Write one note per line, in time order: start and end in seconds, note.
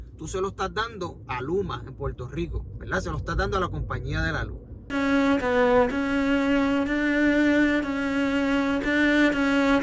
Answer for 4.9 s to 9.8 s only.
4.90 5.39 C#4
5.40 5.89 B3
5.90 6.86 C#4
6.86 7.83 D4
7.83 8.81 C#4
8.83 9.33 D4
9.33 9.82 C#4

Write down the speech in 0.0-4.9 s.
tú se lo estás dando a Luma en Puerto Rico, ¿verdad? Se lo estás dando a la compañía de la luz.